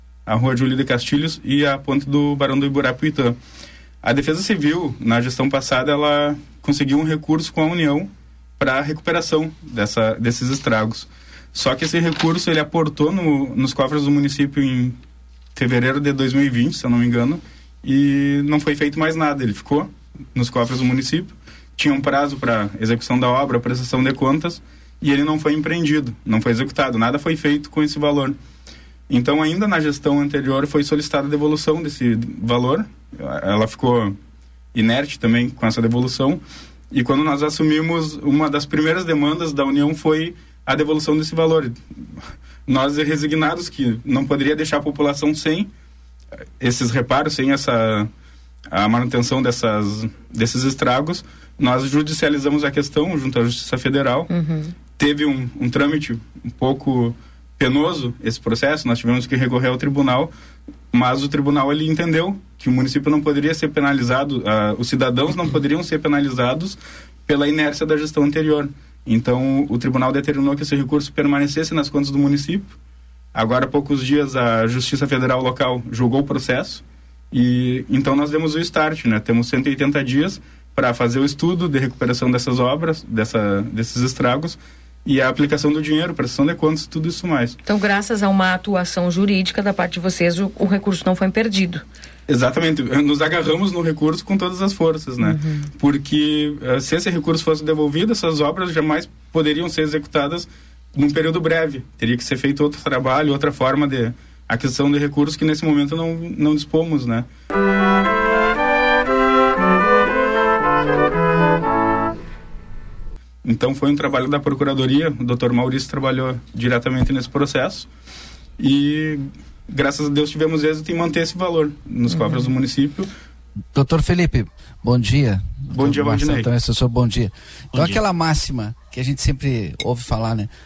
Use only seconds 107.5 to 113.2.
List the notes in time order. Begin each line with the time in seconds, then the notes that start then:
107.50 G3 G4 B4 E5
107.78 F#4
108.03 A3 E4 C5
108.30 F5
108.54 B3 D4 D5 G5
109.04 C4 G4 E5
109.56 F#3 A4 D5
109.79 G#3 B3 B4
110.07 A3 C4 C5
110.34 E4 A4
110.60 D3 F4 B4
110.85 B3 G#4 C5
110.96 F#4 D5
111.10 E3 E4 G#4 B4
111.37 D4
111.60 A2 C#4 E4 A4